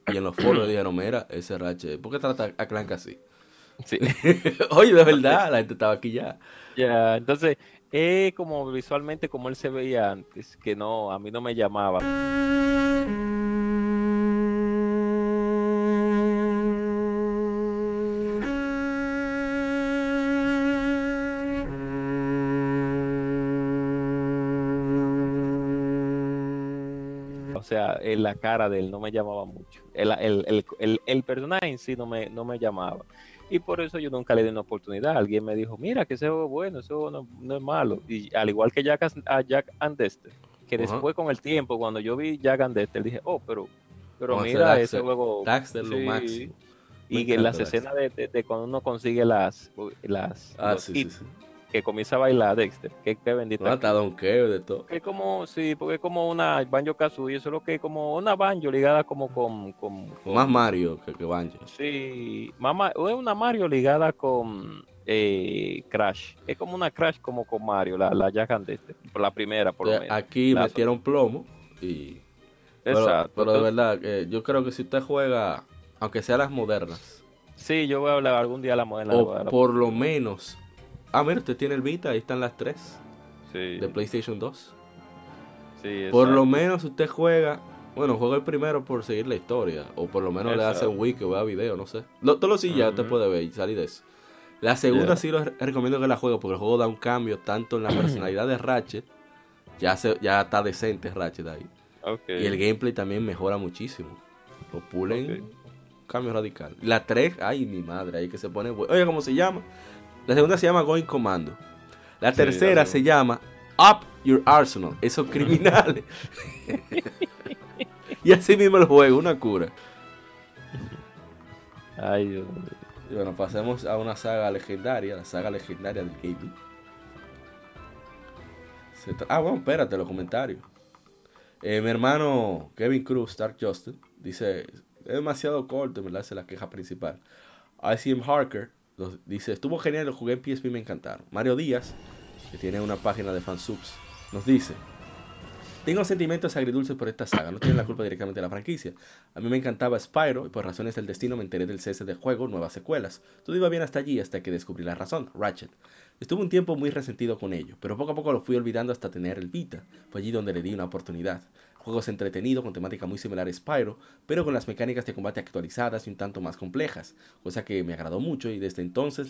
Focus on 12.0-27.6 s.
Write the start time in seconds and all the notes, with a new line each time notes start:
12.00 C#4
13.06 G#3
18.43 C#4
21.66 C#3